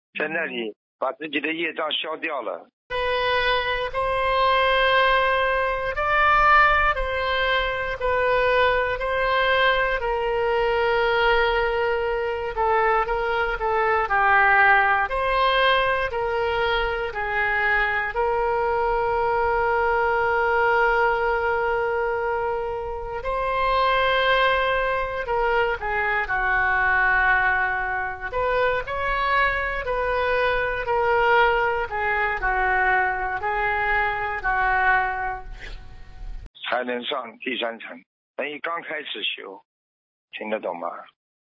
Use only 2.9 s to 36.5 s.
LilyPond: \new Staff \with { instrumentName = "oboe" } { \time 4/4 \tempo 4 = 59 b'4 c''2 d''4 | c''4 b'4 c''4 ais'4~ | ais'4. a'8 ais'8 a'8 g'4 | c''4 ais'4 gis'4 ais'4~ |
ais'1 | c''2 ais'8 gis'8 fis'4~ | fis'4 b'8 cis''4 b'4 ais'8~ | ais'8 gis'8 fis'4 gis'4 fis'4 | }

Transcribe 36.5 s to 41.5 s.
才能上第三层。等于刚开始修，听得懂吗？